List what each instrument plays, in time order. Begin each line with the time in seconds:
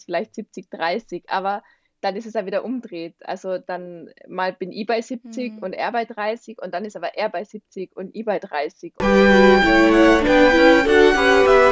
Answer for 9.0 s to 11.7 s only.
9.00 cello G3, viola G4, violin B4 G5
9.30 viola F#4
9.62 cello A3, viola E4, violin C#5
9.91 violin F#5
10.21 viola D4, violin B4 G5
10.28 cello B3
10.51 cello C#4, viola E4
10.84 cello D4, viola F#4, violin A4 F#5
11.15 cello C#4, viola G4, violin B4
11.46 cello B3, violin E5